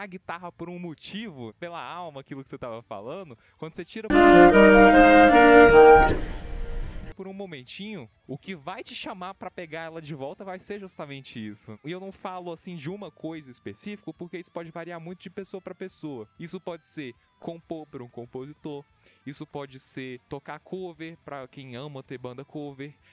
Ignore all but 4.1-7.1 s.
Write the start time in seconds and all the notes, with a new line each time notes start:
4.10 G#3 D4 F4 F5
4.32 F3
4.49 G3 D#4 A#4 D#5
4.72 F5
4.92 G#3 C5
5.28 A#3 D4 A#4
5.69 D#3 A#3 G5